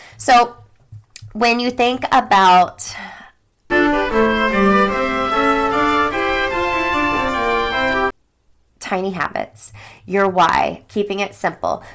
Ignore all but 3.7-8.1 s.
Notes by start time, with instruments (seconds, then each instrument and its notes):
3.70 trombone D4, double bass D4, viola F4, oboe A4
3.92 viola G4, oboe B4
4.10 double bass A3, trombone E4, viola A4, oboe C5
4.31 viola C5
4.50 double bass G3, trombone G4, oboe D5
4.71 viola B4
4.88 double bass C4, viola C5, oboe E5
5.30 double bass C#4, trombone A4, viola E5
5.70 double bass D4, viola D5, oboe F5
6.10 double bass E4, trombone G4, viola C5, oboe G5
6.50 double bass F4, trombone F4, oboe A5
6.72 double bass E4
6.92 double bass D4, viola D5
7.16 double bass C4
7.33 double bass A#3, oboe G5
7.71 double bass C4, trombone E4, viola C5
7.93 viola G4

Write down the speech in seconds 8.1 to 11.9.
tiny habits, your why, keeping it simple.